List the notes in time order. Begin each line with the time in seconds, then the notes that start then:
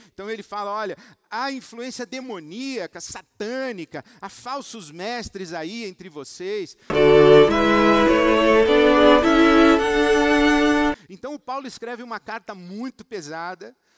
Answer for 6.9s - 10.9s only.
6.90 D3 F#4 A4 D5
7.46 G#3 E4 B4 E5
8.07 A3 C#5
8.37 A4
8.65 B3 D4 D5
8.95 G#4
9.21 C#4 E4 A4 E5
9.78 D4 F#5